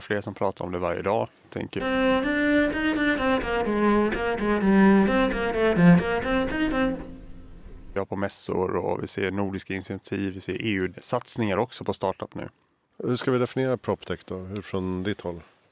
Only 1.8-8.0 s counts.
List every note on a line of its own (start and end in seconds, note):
1.80 2.23 C4
2.23 2.70 D4
2.73 2.96 D#4
2.96 3.18 D4
3.18 3.41 C4
3.42 3.65 A#3
3.65 4.12 G#3
4.14 4.38 A#3
4.39 4.61 G#3
4.61 5.07 G3
5.07 5.30 C4
5.32 5.54 A#3
5.54 5.76 A3
5.76 5.98 F3
5.98 6.22 A#3
6.23 6.47 C4
6.50 6.71 D#4
6.71 6.94 C4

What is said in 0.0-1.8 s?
och fler som pratar om det varje dag. Tänker